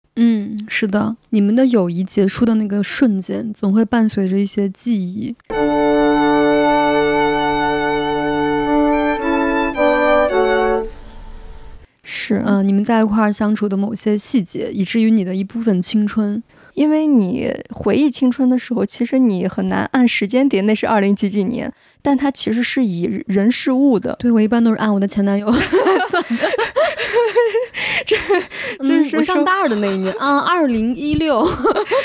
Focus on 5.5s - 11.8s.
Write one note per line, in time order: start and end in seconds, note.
5.50 8.65 D3
5.50 9.18 D4
5.50 9.73 A4
5.50 8.91 F#5
8.65 9.17 D4
8.91 9.18 G5
9.17 9.72 C#4
9.17 9.73 E4
9.17 9.74 A5
9.74 10.29 B3
9.74 10.28 D4
9.74 10.28 D5
9.74 10.28 G5
10.28 10.85 A3
10.28 10.83 F#4
10.28 10.83 C#5
10.28 10.83 F#5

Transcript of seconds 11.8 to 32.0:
是，嗯，你们在一块儿相处的某些细节，以至于你的一部分青春。因为你回忆青春的时候，其实你很难按时间点，那是二零几几年，但它其实是以人事物的。对我一般都是按我的前男友。这这是我上大二的那一年啊，二零一六，